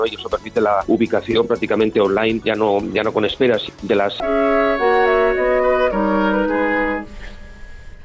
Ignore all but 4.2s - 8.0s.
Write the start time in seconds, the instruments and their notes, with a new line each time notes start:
4.20 bassoon C#4, clarinet G#4, oboe C#5, flute E5
4.77 bassoon A#3, clarinet F#4, flute F#5
5.05 flute E5
5.34 bassoon B3, flute D#5
5.62 oboe B4
5.90 bassoon G3, clarinet D#4, oboe A#4, flute C#5
6.31 flute B4
6.47 bassoon G#3, oboe G#4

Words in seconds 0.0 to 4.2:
Y eso permite la ubicación prácticamente online, ya no, ya no con esperas, de las